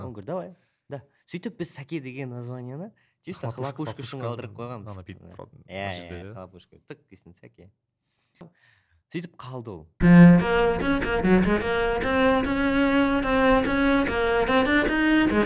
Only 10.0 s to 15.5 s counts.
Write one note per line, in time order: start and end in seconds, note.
10.01 10.39 F3
10.39 10.80 A#3
10.81 11.01 C#4
11.03 11.23 A#3
11.23 11.43 F#3
11.44 11.60 G#3
11.60 12.01 A#3
12.03 12.44 C4
12.44 13.23 C#4
13.23 13.64 C4
13.65 14.06 C#4
14.07 14.47 A#3
14.47 14.65 C4
14.65 14.86 D4
14.88 15.29 D#4
15.30 15.46 G#3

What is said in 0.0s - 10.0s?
Он говорит, давай. Да. сөйтіп біз сәке деген названиені чисто Хлопушка, хлопушка үшін хлопушка. қалдырып қойғанбыз Ана бүйтіп тұратын иә мына жерде, иә иә? хлопушка тық дейсің сәке сөйтіп қалды ол